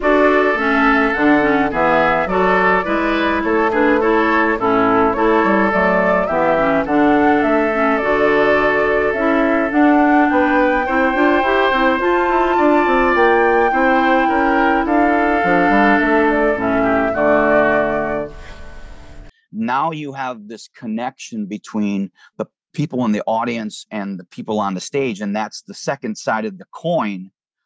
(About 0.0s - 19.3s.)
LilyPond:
<<
  \new Staff \with { instrumentName = "flute" } { \time 4/4 \tempo 4 = 105 d''4 e''4 fis''4 e''4 | d''2 cis''8 b'8 cis''4 | a'4 cis''4 d''4 e''4 | fis''4 e''4 d''2 |
e''4 fis''4 g''2~ | g''4 a''2 g''4~ | g''2 f''2 | e''8 d''8 e''4 d''2 | }
  \new Staff \with { instrumentName = "oboe" } { \time 4/4 a'2. gis'4 | a'4 b'4 a'8 gis'8 a'4 | e'4 a'2 g'4 | a'1~ |
a'2 b'4 c''4~ | c''2 d''2 | c''4 ais'4 a'2~ | a'4. g'8 fis'2 | }
  \new Staff \with { instrumentName = "clarinet" } { \time 4/4 fis'4 cis'4 d'8 cis'8 b4 | fis'4 e'4. d'8 e'4 | cis'4 e'4 a4 b8 cis'8 | d'4. cis'8 fis'2 |
e'4 d'2 e'8 f'8 | g'8 e'8 f'2. | e'2. d'4~ | d'4 cis'4 a2 | }
  \new Staff \with { instrumentName = "bassoon" } { \time 4/4 d'4 a4 d4 e4 | fis4 gis4 a2 | a,4 a8 g8 fis4 e4 | d4 a4 d2 |
cis'4 d'4 b4 c'8 d'8 | e'8 c'8 f'8 e'8 d'8 c'8 ais4 | c'4 cis'4 d'4 f8 g8 | a4 a,4 d2 | }
>>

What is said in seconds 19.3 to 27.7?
now you have this connection between the people in the audience and the people on the stage and that's the second side of the coin